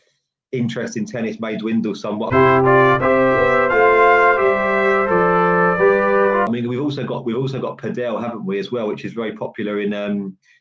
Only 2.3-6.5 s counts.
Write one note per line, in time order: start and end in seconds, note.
2.30 2.99 C3
2.30 2.64 E4
2.30 3.00 G4
2.30 2.62 C5
2.64 2.99 F4
2.64 3.00 D5
3.00 3.35 C4
3.00 3.70 G4
3.00 5.78 C5
3.00 3.69 E5
3.37 3.72 B3
3.69 4.41 A3
3.69 4.36 F4
3.69 4.38 F5
4.36 5.09 G3
4.36 5.06 G4
4.36 5.08 E5
5.06 5.78 F3
5.06 5.76 A4
5.06 6.47 D5
5.78 6.47 G3
5.78 6.31 G4
5.78 6.47 B4
6.32 6.47 F4